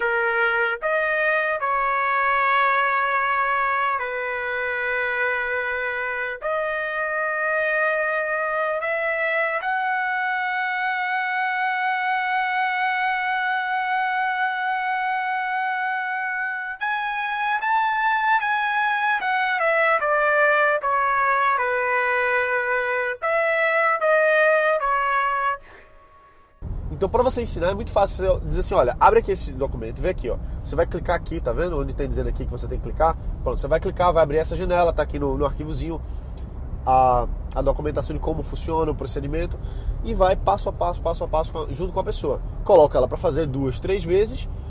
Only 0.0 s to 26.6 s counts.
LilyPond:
\new Staff \with { instrumentName = "trumpet" } { \time 4/4 \tempo 4 = 75 ais'4 dis''4 cis''2~ | cis''4 b'2. | dis''2. e''4 | fis''1~ |
fis''1~ | fis''4 gis''4 a''4 gis''4 | fis''8 e''8 d''4 cis''4 b'4~ | b'4 e''4 dis''4 cis''4 | }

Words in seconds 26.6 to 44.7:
Então, para você ensinar, é muito fácil você dizer assim: olha, abre aqui esse documento, vê aqui, ó. Você vai clicar aqui, tá vendo? Onde tem dizendo aqui que você tem que clicar. Pronto, você vai clicar, vai abrir essa janela, tá aqui no, no arquivozinho. a, a documentação de como funciona o procedimento e vai passo a passo, passo a passo junto com a pessoa. Coloca ela para fazer duas, três vezes